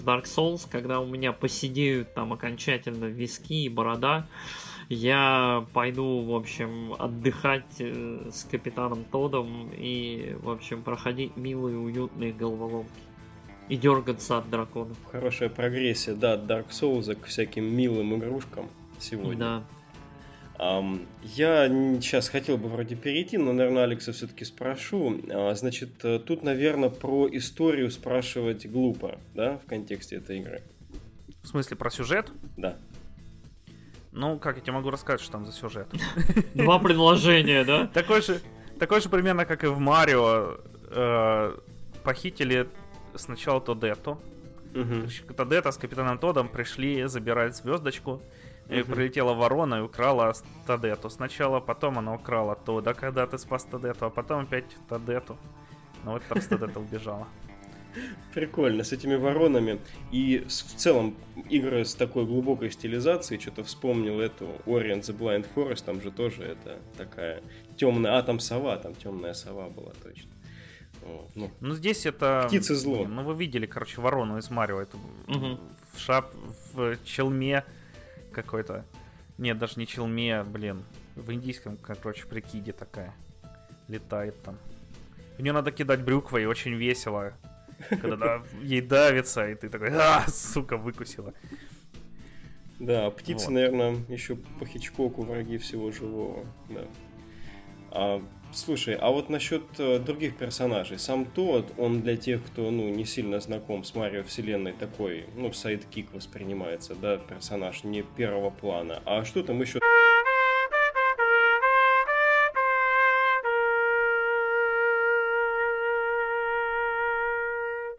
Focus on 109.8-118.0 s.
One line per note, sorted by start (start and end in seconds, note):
109.81 110.24 A#4
110.24 110.70 C5
110.71 110.94 D5
110.94 111.17 C5
111.18 111.61 A#4
111.61 112.06 C5
112.06 112.52 D5
112.55 113.43 C5
113.43 117.98 A#4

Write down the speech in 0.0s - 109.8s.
Dark Souls, когда у меня посидеют там окончательно виски и борода, я пойду, в общем, отдыхать э, с капитаном Тодом и, в общем, проходить милые, уютные головоломки. И дергаться от драконов. Хорошая прогрессия, да, от Dark Souls к всяким милым игрушкам сегодня. Да. Я сейчас хотел бы вроде перейти, но, наверное, Алекса все-таки спрошу. Uh, значит, э, тут, наверное, про историю спрашивать глупо, да, в контексте этой игры. В смысле, про сюжет? Да. Ну, как я тебе могу рассказать, что там за сюжет? Два предложения, да? Такой же, такой же примерно, как и в Марио. Э, похитили сначала Тодетто. Угу. Тодетто с Капитаном Тодом пришли забирать звездочку. И прилетела ворона и украла Тодету. Сначала, потом она украла Тода, когда ты спас Тодету, а потом опять Тодету. Ну вот раз Тодета убежала. Прикольно, с этими воронами. И в целом игры с такой глубокой стилизацией, что-то вспомнил эту Orient the Blind Forest, там же тоже это такая темная, а там сова, там темная сова была точно. ну, ну, здесь это... Птицы зло. Ну, вы видели, короче, ворону из Марио, эту угу. в шап, в челме какой-то. Нет, даже не челме, блин. В индийском, короче, прикиде такая. Летает там. В нее надо кидать брюквой, очень весело. Когда она ей давится, и ты такой, а, сука, выкусила. Да, птицы, вот. наверное, еще по Хичкоку враги всего живого. Да. А, слушай, а вот насчет э, других персонажей. Сам Toad, он для тех, кто ну, не сильно знаком с Марио вселенной, такой, ну, sidekick воспринимается, да, персонаж не первого плана. А что там еще